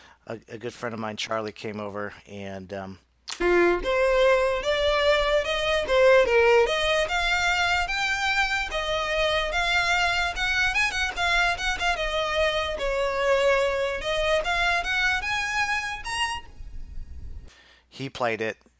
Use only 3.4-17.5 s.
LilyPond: \new Staff \with { instrumentName = "violin" } { \time 4/4 \tempo 4 = 147 f'4 c''2 d''4~ | d''4 dis''4 c''4 ais'4 | dis''4 f''2 g''4~ | g''4 dis''2 f''4~ |
f''4 fis''4 gis''8 fis''8 f''4 | fis''8 f''8 dis''2 cis''4~ | cis''2 dis''4 f''4 | fis''4 gis''2 ais''4 | }